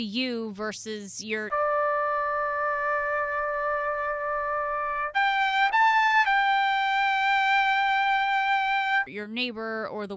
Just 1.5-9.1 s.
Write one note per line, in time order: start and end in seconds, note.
1.50 5.14 D5
5.14 5.70 G5
5.72 6.25 A5
6.25 9.06 G5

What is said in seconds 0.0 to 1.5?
you versus your